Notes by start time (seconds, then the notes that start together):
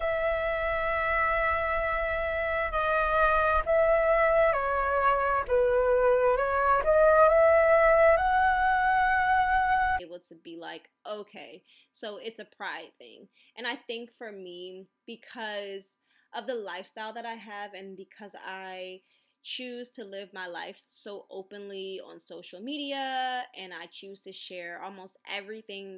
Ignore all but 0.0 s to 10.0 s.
0.00 E5
2.71 D#5
3.65 E5
4.52 C#5
5.48 B4
6.36 C#5
6.83 D#5
7.28 E5
8.16 F#5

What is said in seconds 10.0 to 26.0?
able to be like, okay, so it's a pride thing. And I think for me, because of the lifestyle that I have and because I choose to live my life so openly on social media and I choose to share almost everything